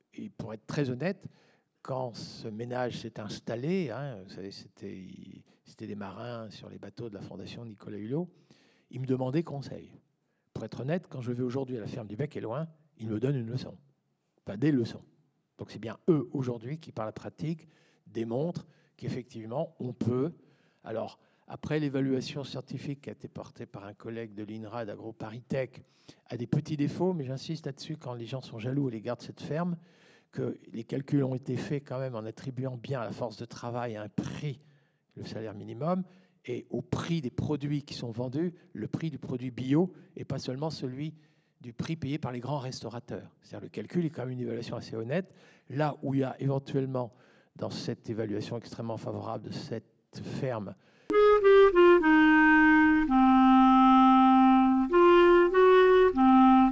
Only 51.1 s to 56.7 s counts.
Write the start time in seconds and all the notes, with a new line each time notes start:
51.10 G#4
51.41 G4
51.72 F4
52.00 D#4
53.07 C4
54.89 F4
55.50 F#4
56.13 C4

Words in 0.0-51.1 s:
pour être très honnête, quand ce ménage s'est installé, hein, vous savez, c'était des marins sur les bateaux de la Fondation Nicolas Hulot, ils me demandaient conseil. Pour être honnête, quand je vais aujourd'hui à la ferme du Bec et Loin, ils me donnent une leçon, pas des leçons. Donc c'est bien eux aujourd'hui qui, par la pratique, démontrent qu'effectivement, on peut. Alors, après l'évaluation scientifique qui a été portée par un collègue de l'INRA d'AgroParisTech, a des petits défauts, mais j'insiste là-dessus quand les gens sont jaloux à l'égard de cette ferme, que les calculs ont été faits quand même en attribuant bien à la force de travail un prix, le salaire minimum, et au prix des produits qui sont vendus, le prix du produit bio, et pas seulement celui du prix payé par les grands restaurateurs. C'est-à-dire le calcul est quand même une évaluation assez honnête. Là où il y a éventuellement, dans cette évaluation extrêmement favorable de cette ferme,